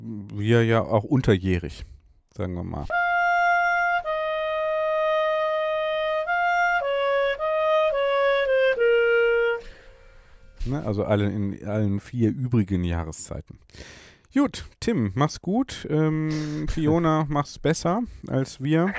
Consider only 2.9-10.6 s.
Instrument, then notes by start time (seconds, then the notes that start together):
clarinet
2.90 F5
4.04 D#5
6.25 F5
6.80 C#5
7.38 D#5
7.91 C#5
8.46 C5
8.76 A#4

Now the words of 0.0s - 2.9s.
wir ja auch unterjährig, sagen wir mal.